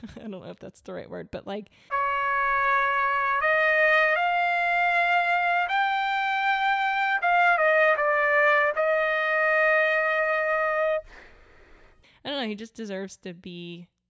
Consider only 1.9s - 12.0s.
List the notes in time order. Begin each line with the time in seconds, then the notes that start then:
1.90 C#5
3.41 D#5
4.15 F5
5.68 G5
7.21 F5
7.57 D#5
7.97 D5
8.75 D#5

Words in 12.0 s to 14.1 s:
I don't know, he just deserves to be